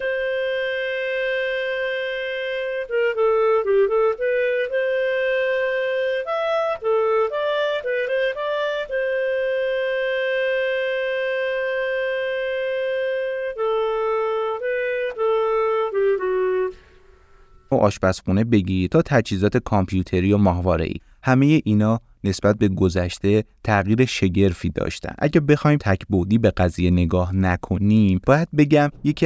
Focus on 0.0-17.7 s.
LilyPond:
\new Staff \with { instrumentName = "clarinet" } { \time 4/4 \tempo 4 = 115 c''1~ | c''4. ais'8 a'4 g'8 a'8 | b'4 c''2. | e''4 a'4 d''4 b'8 c''8 |
d''4 c''2.~ | c''1~ | c''2 a'2 | b'4 a'4. g'8 fis'4 | }